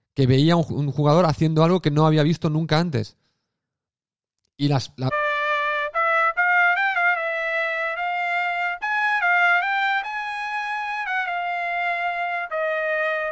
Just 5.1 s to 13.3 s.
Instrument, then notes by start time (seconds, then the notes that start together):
trumpet
5.10 D5
5.93 E5
6.36 F5
6.76 G5
6.95 F5
7.15 E5
7.96 F5
8.81 G#5
9.21 F5
9.61 G5
10.03 G#5
11.06 F#5
11.26 F5
12.50 D#5